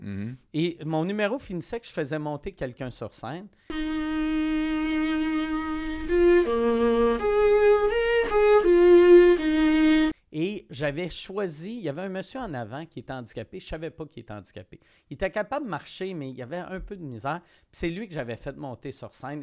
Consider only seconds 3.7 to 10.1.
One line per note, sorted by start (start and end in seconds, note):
3.70 6.08 D#4
6.08 6.45 F4
6.45 7.18 A#3
7.19 7.90 G#4
7.90 8.27 A#4
8.29 8.64 G#4
8.64 9.37 F4
9.38 10.11 D#4